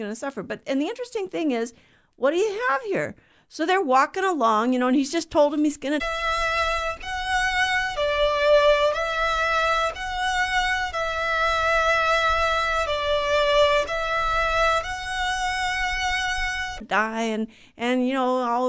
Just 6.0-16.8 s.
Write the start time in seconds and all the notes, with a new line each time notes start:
6.00 E5
7.02 F#5
7.96 D5
8.93 E5
9.95 F#5
10.92 E5
12.86 D5
13.87 E5
14.83 F#5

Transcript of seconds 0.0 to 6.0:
going to suffer. But and the interesting thing is, what do you have here? So they're walking along, you know, and he's just told him he's going